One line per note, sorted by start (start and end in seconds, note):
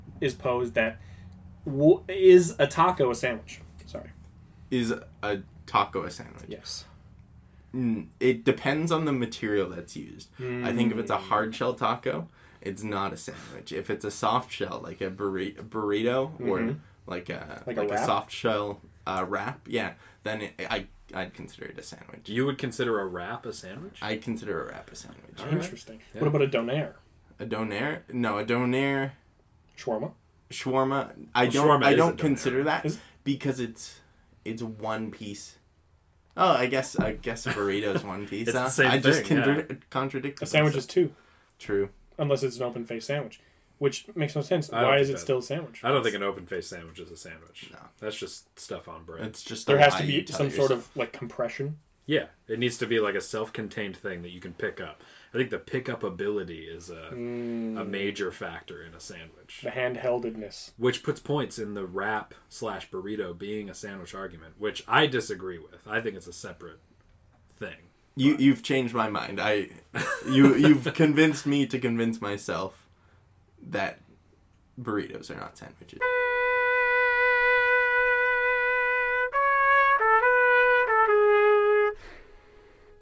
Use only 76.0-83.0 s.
76.00 79.31 B4
79.32 79.98 C#5
79.99 80.21 A4
80.21 80.87 B4
80.87 81.07 A4
81.07 81.96 G#4